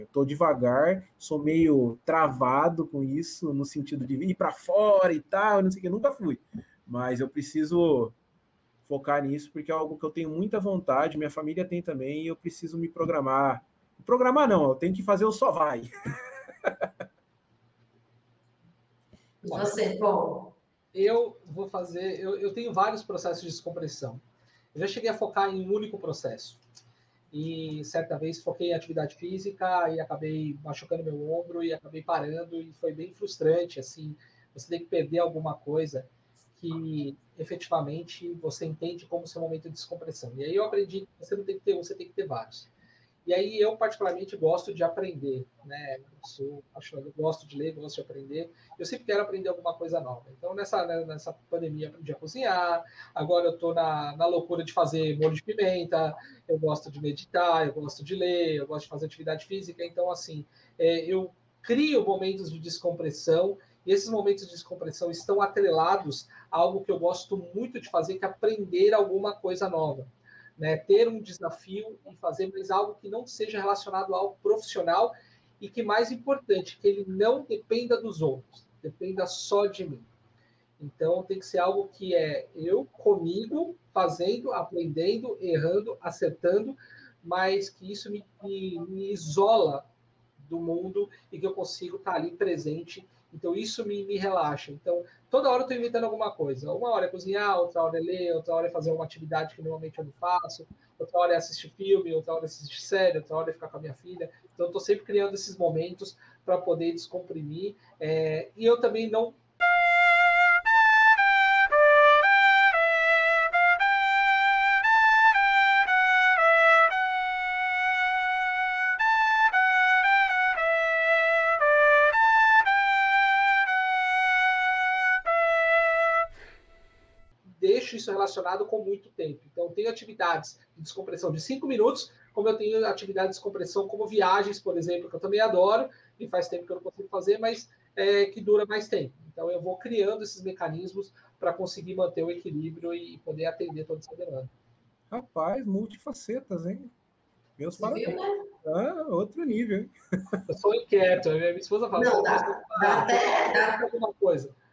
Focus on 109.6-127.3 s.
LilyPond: \new Staff \with { instrumentName = "trumpet" } { \time 4/4 \tempo 4 = 115 f''2 a''4 g''4 | d''4 g''4 e''4. f''8 | g''2 a''4 g''4 | fis''4 e''4 fis''2~ |
fis''2 a''4 fis''4 | g''8 fis''8 e''2 d''4 | a''4 g''2 fis''4~ | fis''2 e''2 | }